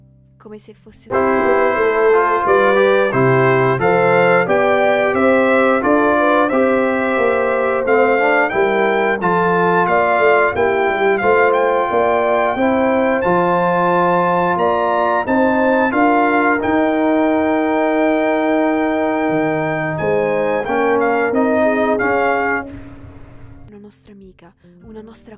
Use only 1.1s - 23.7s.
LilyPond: <<
  \new Staff \with { instrumentName = "trumpet" } { \time 4/4 \tempo 4 = 89 c''2 d''4 c''4 | f''4 g''4 e''4 d''4 | e''2 f''4 g''4 | a''4 f''4 g''4 f''8 g''8~ |
g''2 a''2 | ais''4 a''4 f''4 g''4~ | g''1 | gis''4 g''8 f''8 dis''4 f''4 | }
  \new Staff \with { instrumentName = "horn" } { \time 4/4 g'4 a'4 b'4 g'4 | c''4 d''4 c''4 a'8 b'8 | c''2. ais'4 | a'4 d''4 g'4 c''4 |
d''4 c''2. | d''4 c''4 ais'2~ | ais'1 | c''4 ais'4. gis'4. | }
  \new Staff \with { instrumentName = "trombone" } { \time 4/4 e'4. f'4 g'8 e'4 | a'4 g'2 f'4 | g'2 c'8 d'8 e'4 | f'2 e'4 f'4~ |
f'4 e'4 f'2~ | f'4 dis'4 f'4 dis'4~ | dis'1~ | dis'4 cis'4 dis'4 cis'4 | }
  \new Staff \with { instrumentName = "tuba" } { \time 4/4 c'8 b8 a4 g4 c4 | f4 b4 c'4 d'4 | c'4 ais4 a4 g4 | f4 ais8 a8 ais8 g8 a4 |
ais4 c'4 f2 | ais4 c'4 d'4 dis'4~ | dis'2. dis4 | gis4 ais4 c'4 cis'4 | }
>>